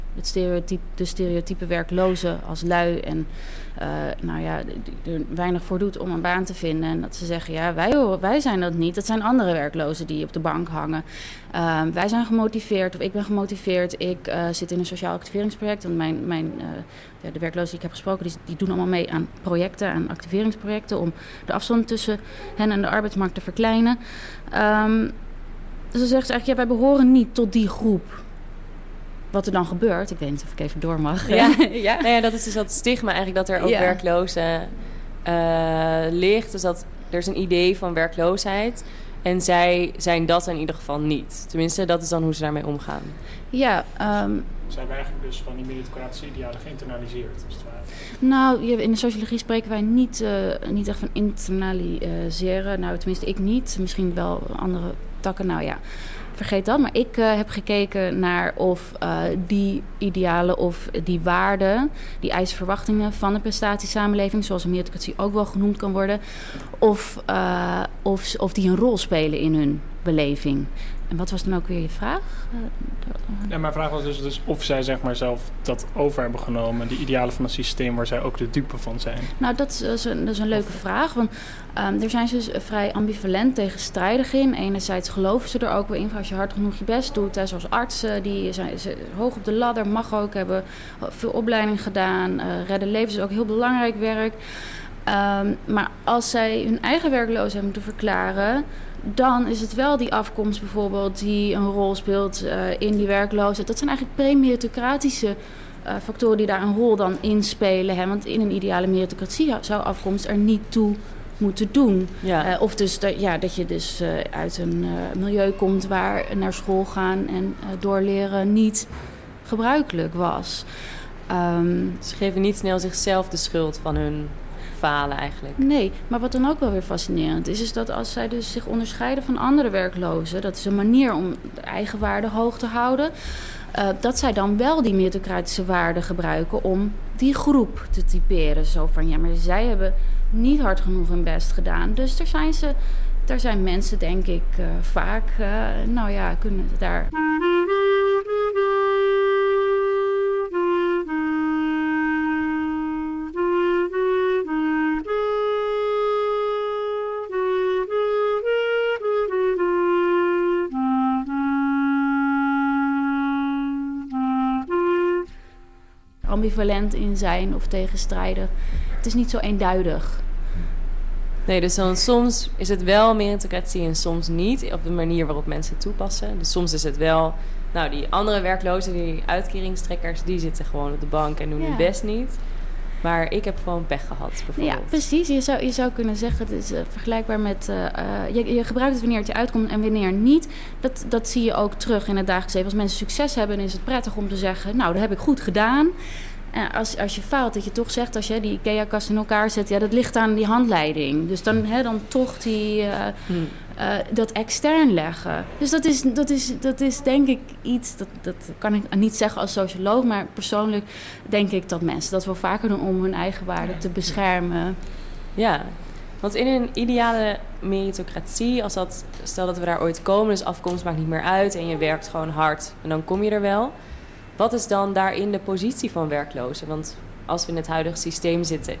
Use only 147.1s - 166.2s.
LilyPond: \new Staff \with { instrumentName = "clarinet" } { \time 4/4 \tempo 4 = 106 dis'8 f'8 g'4 gis'8 g'4.~ | g'2 f'4 dis'4~ | dis'2. f'4 | fis'4 dis'4 gis'2~ |
gis'2 fis'4 gis'4 | ais'4 gis'8 fis'8 f'2 | c'4 cis'2.~ | cis'2 c'4 f'4 | }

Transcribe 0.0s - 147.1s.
het stereotype, de stereotype werklozen als lui en uh, nou ja, er weinig voor doet om een baan te vinden. En dat ze zeggen, ja, wij, wij zijn dat niet. Dat zijn andere werklozen die op de bank hangen. Uh, wij zijn gemotiveerd, of ik ben gemotiveerd. Ik uh, zit in een sociaal activeringsproject. Want mijn, mijn, ja, de werklozen die ik heb gesproken, die, die doen allemaal mee aan projecten, aan activeringsprojecten... om de afstand tussen hen en de arbeidsmarkt te verkleinen. Um, dus dan zegt ze eigenlijk, ja, wij behoren niet tot die groep wat er dan gebeurt, ik weet niet of ik even door mag. Ja, ja. Nou ja dat is dus dat stigma eigenlijk dat er ook werklozen eh, ligt. Dus dat er is een idee van werkloosheid. En zij zijn dat in ieder geval niet. Tenminste, dat is dan hoe ze daarmee omgaan. Ja, ehm, Ze hebben eigenlijk dus van die meritocratische idealen geïnternaliseerd. Als het ware. nou, je- in de sociologie spreken wij niet, eh, niet echt van internaliseren. Nou, tenminste, ik niet. Misschien wel andere Nou ja, vergeet dat. Maar ik eh, heb gekeken naar of eh, die idealen of die waarden, die eisverwachtingen van de prestatiesamenleving, zoals een meritocratie ook wel genoemd kan worden, of, eh, of, of die een rol spelen in hun beleving. En wat was dan ook weer je vraag? Ja, mijn vraag was dus, dus of zij zeg maar zelf dat over hebben genomen. Die idealen van een systeem waar zij ook de dupe van zijn. Nou, dat is, dat is een, dat is een leuke vraag. Want ehm daar zijn ze dus vrij ambivalent tegenstrijdig in. Enerzijds geloven ze er ook wel in als je hard genoeg je best doet. Hè, zoals artsen, die zijn ze, hoog op de ladder, mag ook, hebben veel opleiding gedaan. eh, redden levens is ook heel belangrijk werk. Ehm, maar als zij hun eigen werkloosheid moeten verklaren, dan is het wel die afkomst bijvoorbeeld die een rol speelt eh, in die werkloosheid. Dat zijn eigenlijk pre-meritocratische eh, factoren die daar een rol dan in spelen. Hè? Want in een ideale meritocratie zou afkomst er niet toe moeten doen. Ja. Eh, of dus dat, ja, dat je dus uit een milieu komt waar naar school gaan en doorleren niet gebruikelijk was. Ehm, Ze geven niet snel zichzelf de schuld van hun falen eigenlijk. Nee, maar wat dan ook wel weer fascinerend is, is dat als zij dus zich onderscheiden van andere werklozen, dat is een manier om de eigen waarde hoog te houden, eh, dat zij dan wel die meritocratische waarden gebruiken om die groep te typeren. Zo van, ja, maar zij hebben niet hard genoeg hun best gedaan. Dus daar zijn ze, daar zijn mensen denk ik eh, vaak, eh, nou ja, kunnen daar